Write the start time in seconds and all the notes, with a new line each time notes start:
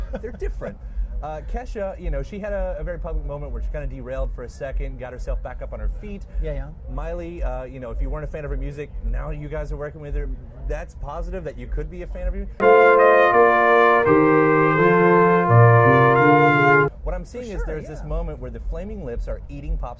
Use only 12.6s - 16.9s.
12.60 A3 F4 C5 F5
12.98 D#5
13.32 A#3 A#4 D5
14.05 D#3 G4 C5
14.75 F3 F4 A4
15.46 A#2 A#4 D5
15.84 C3
16.15 D3 F5
16.55 G#4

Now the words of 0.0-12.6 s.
they're different. Uh, Kesha, you know, she had a, a very public moment where she kind of derailed for a second, got herself back up on her feet. Yeah, yeah. Miley, uh, you know, if you weren't a fan of her music, now you guys are working with her. That's positive that you could be a fan of her.